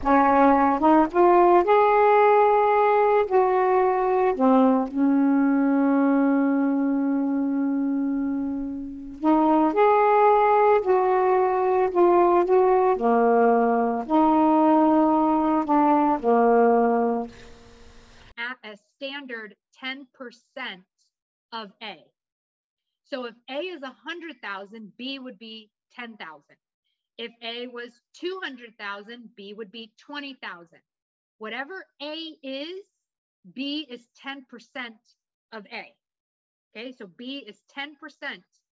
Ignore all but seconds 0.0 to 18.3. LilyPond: \new Staff \with { instrumentName = "saxophone" } { \time 4/4 \tempo 4 = 111 cis'4. dis'8 f'4 gis'4~ | gis'2 fis'2 | c'4 cis'2.~ | cis'1~ |
cis'4 dis'4 gis'2 | fis'2 f'4 fis'4 | ais2 dis'2~ | dis'4 d'4 ais2 | }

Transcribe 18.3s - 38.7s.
at a standard 10% of A. So if A is 100,000, B would be 10,000. If A was 200,000, B would be 20,000. Whatever A is, B is 10% of A. Okay, so B is 10%